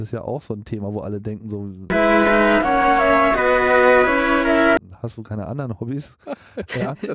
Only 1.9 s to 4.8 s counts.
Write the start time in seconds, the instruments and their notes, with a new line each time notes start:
1.90 cello G#3 E4, trumpet B4, flute E5
2.29 cello D#4
2.60 cello A#3 C#4, trumpet C#5, flute F#5
2.98 flute E5
3.34 cello B3 F#4, trumpet B4, flute D#5
4.05 cello C#4 E4, flute C#5
4.43 trumpet A#4, flute E5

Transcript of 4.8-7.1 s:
hast du keine anderen Hobbys. ja,